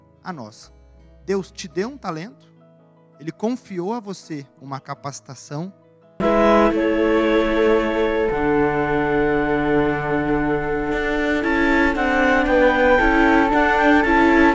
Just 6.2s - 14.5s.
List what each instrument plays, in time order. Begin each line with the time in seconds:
6.20 cello G#3, viola E4, flute B4, clarinet E5
6.71 cello A3, flute A4, clarinet C#5
8.29 cello D3, viola D4, clarinet F#5
10.92 cello D4
11.42 cello C#4, viola E4, clarinet A5
11.93 cello C4, viola D4, clarinet F#5
12.45 cello B3, flute B4, clarinet G5
12.97 cello C#4, viola E4, flute A4
13.49 viola D4, cello D4, clarinet F#5
13.77 clarinet G5
14.02 cello C#4, viola E4, clarinet A5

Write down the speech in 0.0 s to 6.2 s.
a nós. Deus te deu um talento, Ele confiou a você uma capacitação